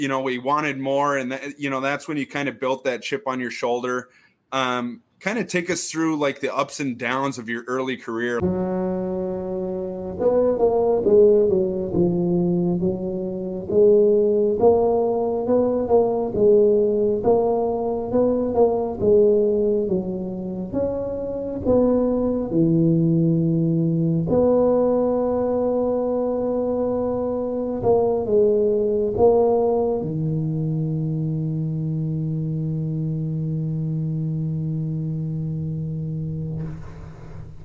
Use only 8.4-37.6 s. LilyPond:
\new Staff \with { instrumentName = "tuba" } { \time 4/4 \tempo 4 = 68 fis2 b8 ais8 gis8 fis8 | f4 fis4 gis4 ais4 | b8 ais8 gis4 ais4 b8 ais8 | gis4 fis4 cis'4 b4 |
e2 b2~ | b2 ais8 gis4 ais8~ | ais8 dis2.~ dis8~ | dis1 | }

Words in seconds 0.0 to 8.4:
You know, we wanted more, and that, you know that's when you kind of built that chip on your shoulder. Um, kind of take us through like the ups and downs of your early career.